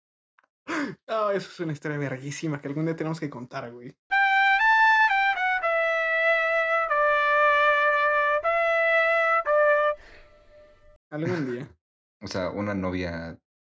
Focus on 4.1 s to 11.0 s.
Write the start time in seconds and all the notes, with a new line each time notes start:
4.10 G5
4.59 A5
5.09 G5
5.35 F#5
5.62 E5
6.89 D5
8.43 E5
9.45 D5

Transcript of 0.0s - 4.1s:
No, eso es una historia verguísima que algún día tenemos que contar, güey.